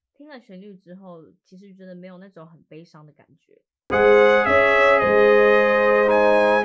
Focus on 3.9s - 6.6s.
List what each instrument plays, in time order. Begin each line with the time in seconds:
3.90 tuba G#3, trombone G#4, horn C5, trumpet F#5
4.45 tuba C#4, horn C#5, trumpet E5
4.99 tuba G#3, horn C5, trumpet D#5
6.06 trombone D#4, trumpet G#5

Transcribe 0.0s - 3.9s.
听了旋律之后，其实觉得没有那种很悲伤的感觉。